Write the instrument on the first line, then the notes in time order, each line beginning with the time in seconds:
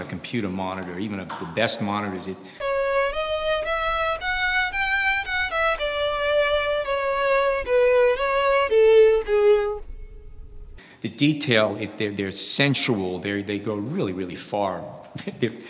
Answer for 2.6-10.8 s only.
violin
2.60 C#5
3.12 D#5
3.65 E5
4.20 F#5
4.71 G5
5.25 F#5
5.50 E5
5.79 D5
6.84 C#5
7.66 B4
8.16 C#5
8.69 A4
9.25 G#4